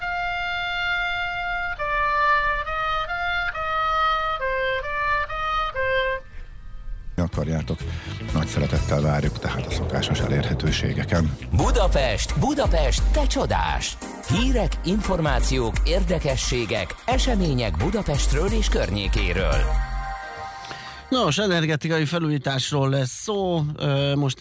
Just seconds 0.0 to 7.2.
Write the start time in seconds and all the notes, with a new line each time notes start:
0.00 F5
1.78 D5
2.65 D#5
3.07 F5
3.53 D#5
4.39 C5
4.82 D5
5.28 D#5
5.74 C5